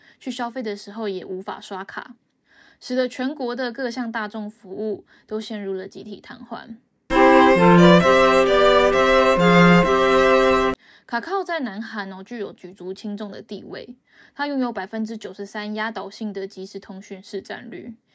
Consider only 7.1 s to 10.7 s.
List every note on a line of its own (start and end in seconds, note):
7.10 7.55 C4
7.10 7.54 E4
7.10 7.57 G4
7.10 7.77 C5
7.55 8.00 F3
7.55 8.01 F4
7.55 7.78 A4
7.77 8.01 B4
7.77 7.99 D5
7.99 8.47 C4
7.99 9.38 G4
7.99 8.46 C5
7.99 8.45 E5
8.46 8.92 B3
8.46 8.92 D5
8.92 9.36 C4
8.92 10.74 C5
8.92 9.38 E5
9.36 9.82 F3
9.36 9.84 G#4
9.36 9.84 F5
9.84 10.74 C4
9.84 10.74 G4
9.84 10.74 E5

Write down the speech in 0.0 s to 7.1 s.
去消费的时候也无法刷卡，使得全国的各项大众服务都陷入了集体瘫痪。